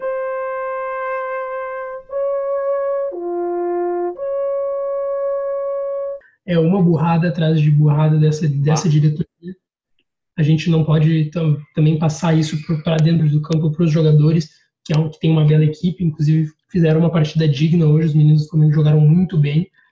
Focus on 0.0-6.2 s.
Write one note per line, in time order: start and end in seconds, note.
0.00 2.04 C5
2.09 3.11 C#5
3.11 4.15 F4
4.15 6.21 C#5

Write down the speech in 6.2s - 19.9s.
é uma burrada atrás de burrada dessa, dessa ah. diretoria. A gente não pode também passar isso para dentro do campo para os jogadores, que, é um, que tem uma bela equipe, inclusive fizeram uma partida digna hoje, os meninos Flamengo jogaram muito bem